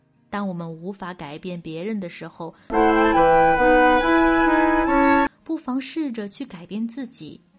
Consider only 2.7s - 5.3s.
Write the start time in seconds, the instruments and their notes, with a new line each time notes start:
2.70 bassoon A3, clarinet E4, oboe C5, flute F#5
2.94 flute G5
3.02 flute A5
3.13 bassoon E3, oboe B4, flute G5
3.56 bassoon B3, clarinet D#4, flute F#5
3.99 clarinet E4, bassoon E4, flute G#5
4.45 bassoon D#4
4.85 bassoon C#4, oboe C#5, flute A5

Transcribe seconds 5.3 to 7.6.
不妨试着去改变自己，